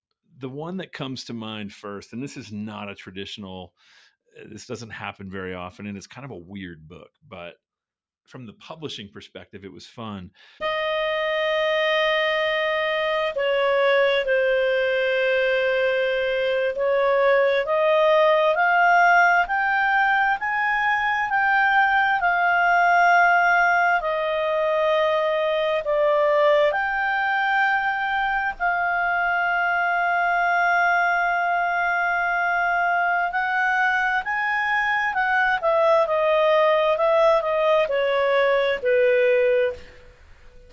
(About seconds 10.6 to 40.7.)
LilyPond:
\new Staff \with { instrumentName = "clarinet" } { \time 4/4 \tempo 4 = 66 dis''2. cis''4 | c''2~ c''8. cis''4 dis''16~ | dis''8. f''4 g''4 gis''4 g''16~ | g''8. f''2 dis''4~ dis''16~ |
dis''8. d''4 g''2 f''16~ | f''1~ | f''4 fis''4 gis''4 fis''8 e''8 | dis''4 e''8 dis''8 cis''4 b'4 | }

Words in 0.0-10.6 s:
the one that comes to mind first and this is not a traditional uh, this doesn't happen very often and it's kind of a weird book but from the publishing perspective it was fun.